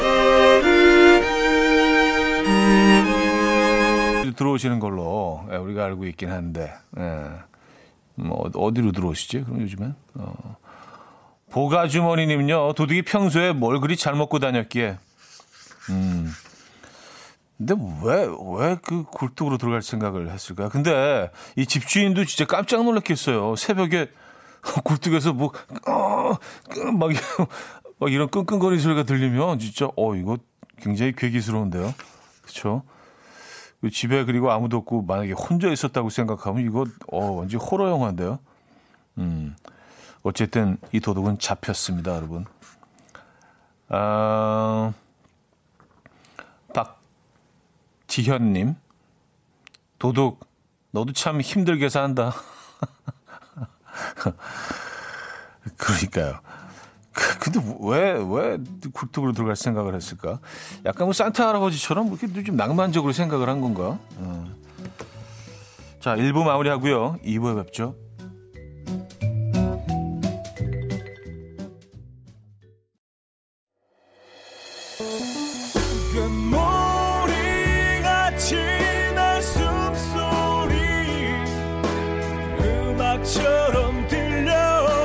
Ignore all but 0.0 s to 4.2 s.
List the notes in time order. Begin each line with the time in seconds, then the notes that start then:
0.00 C4 G4 C5 D#5
0.59 D4 F4 A#4 F5
1.20 D#4 G5
2.44 G3 A#5
3.03 G#3 C5 G#5